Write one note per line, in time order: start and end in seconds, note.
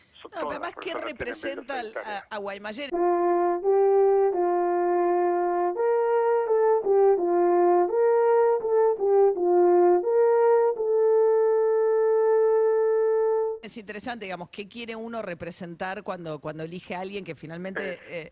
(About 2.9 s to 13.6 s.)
2.92 3.62 F4
3.62 4.33 G4
4.33 5.75 F4
5.75 6.47 A#4
6.47 6.83 A4
6.84 7.17 G4
7.17 7.88 F4
7.88 8.60 A#4
8.60 8.96 A4
8.98 9.34 G4
9.35 10.03 F4
10.03 10.74 A#4
10.76 13.62 A4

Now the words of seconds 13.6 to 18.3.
Es interesante, digamos, ¿qué quiere uno representar cuando, cuando elige a alguien que finalmente, eh,